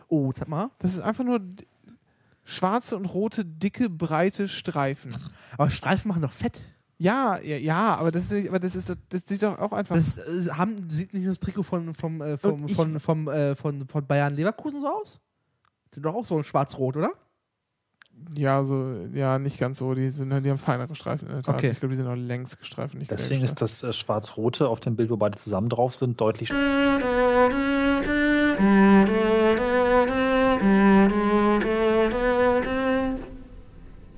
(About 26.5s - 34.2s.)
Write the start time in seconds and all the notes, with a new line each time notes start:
26.50 C#4
27.00 B3
27.51 C#4
28.05 D4
28.57 G3
29.07 A3
29.57 B3
30.08 C4
30.60 G3
31.09 G#3
31.63 A3
32.11 B3
32.64 C4